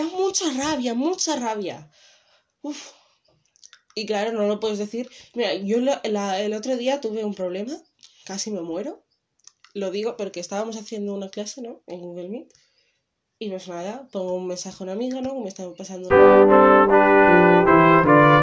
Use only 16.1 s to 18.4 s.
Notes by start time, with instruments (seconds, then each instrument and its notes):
16.10 tuba G3, trombone B3, horn D4, trumpet G4
16.48 trombone C4, trumpet A4
16.88 trombone D4, horn G4, trumpet B4
17.27 tuba F3
17.65 tuba E3, trombone E4, trumpet C5
18.02 tuba D3, trombone F4, horn B4, trumpet D5